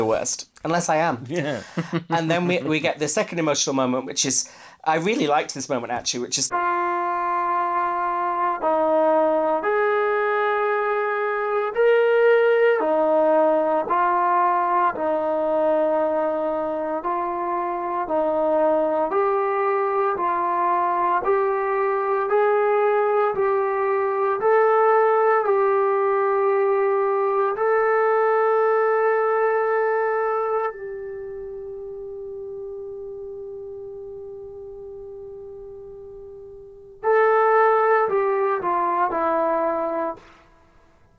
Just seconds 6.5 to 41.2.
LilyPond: \new Staff \with { instrumentName = "trombone" } { \time 4/4 \tempo 4 = 57 f'2 dis'4 gis'4~ | gis'4 ais'4 dis'4 f'4 | dis'2 f'4 dis'4 | g'4 f'4 g'4 gis'4 |
g'4 a'4 g'2 | a'2. g'4~ | g'1~ | g'4 a'4 g'8 f'8 e'4 | }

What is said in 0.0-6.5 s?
worst unless I am. Yeah. and then we, we get the second emotional moment, which is I really liked this moment actually, which is